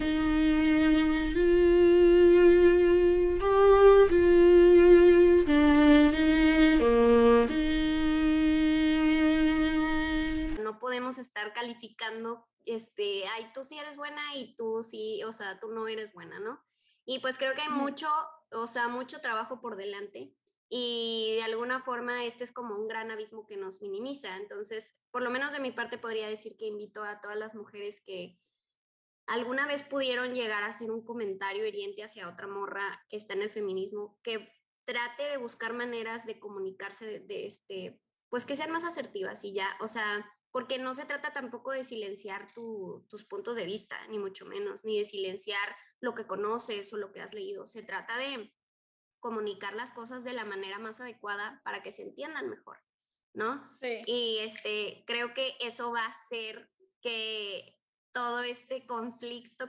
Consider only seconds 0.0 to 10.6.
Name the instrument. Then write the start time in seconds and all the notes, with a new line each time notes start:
viola
0.00 D#4
1.35 F4
3.40 G4
4.09 F4
5.46 D4
6.12 D#4
6.79 A#3
7.49 D#4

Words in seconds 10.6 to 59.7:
no podemos estar calificando, este, ay, tú sí eres buena y tú sí, o sea, tú no eres buena, ¿no? Y pues creo que hay mucho, o sea, mucho trabajo por delante y de alguna forma este es como un gran abismo que nos minimiza. Entonces, por lo menos de mi parte podría decir que invito a todas las mujeres que alguna vez pudieron llegar a hacer un comentario hiriente hacia otra morra que está en el feminismo, que trate de buscar maneras de comunicarse de, este, pues que sean más asertivas y ya, o sea, porque no se trata tampoco de silenciar tus puntos de vista, ni mucho menos, ni de silenciar lo que conoces o lo que has leído, se trata de comunicar las cosas de la manera más adecuada para que se entiendan mejor, ¿no? Sí. Y este, creo que eso va a hacer que todo este conflicto